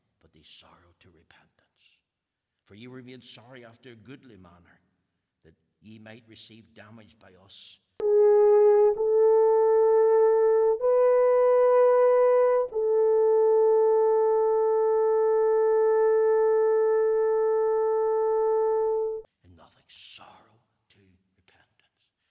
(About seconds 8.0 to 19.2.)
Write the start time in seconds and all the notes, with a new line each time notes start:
8.00 G#4
8.96 A4
10.80 B4
12.72 A4